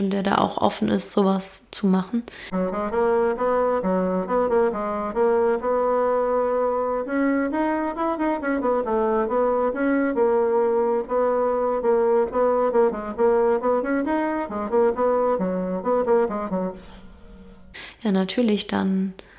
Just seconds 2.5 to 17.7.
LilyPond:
\new Staff \with { instrumentName = "bassoon" } { \time 4/4 \tempo 4 = 135 fis8 gis8 ais4 b4 fis4 | b8 ais8 gis4 ais4 b4~ | b2~ b16 cis'4 dis'8.~ | dis'16 e'8 dis'8 cis'8 b8 a4 b8.~ |
b16 cis'4 ais2 b8.~ | b4 ais4 b4 ais8 gis8 | ais4 b8 cis'8 dis'4 gis8 ais8 | b4 fis4 b8 ais8 gis8 fis8 | }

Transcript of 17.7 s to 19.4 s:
Ja, natürlich, dann